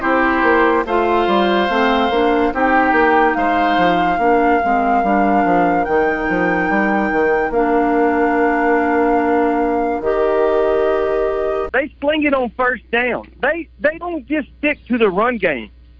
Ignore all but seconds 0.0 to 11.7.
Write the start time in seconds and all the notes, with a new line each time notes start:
0.00 C4 E4 G4 C5
0.42 A#3
0.85 A3 F4 C5 F5
1.27 G3
1.68 A3 C4
2.10 A#3 D4
2.53 C4 D#4 G4 G5
2.92 A#3
3.34 G#3 C5 F5
3.77 F3
4.18 A#3 D4 A#4
4.63 G#3 C4
5.03 G3 D4
5.44 F3
5.84 D#3 D#4 G5
6.28 F3
6.69 G3
7.11 D#3
7.50 A#3 D4 F5
10.00 D#3 G4 D#5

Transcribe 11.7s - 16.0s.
They sling it on first down. They they don't just stick to the run game.